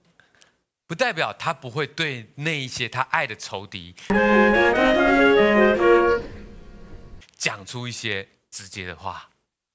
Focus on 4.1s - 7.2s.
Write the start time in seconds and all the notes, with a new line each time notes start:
4.10 G#3 G#4 C5 G#5
4.32 F#4
4.52 A#3 F4 C#5
4.71 C4 D#5 F#5
4.78 D#4
4.95 C#4 F4 F5
5.05 F#4
5.16 G#4 C#5
5.36 G#3 D#5
5.55 F#4 C5
5.75 A#3 F4 A#4 C#5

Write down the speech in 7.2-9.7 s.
讲出一些直接的话。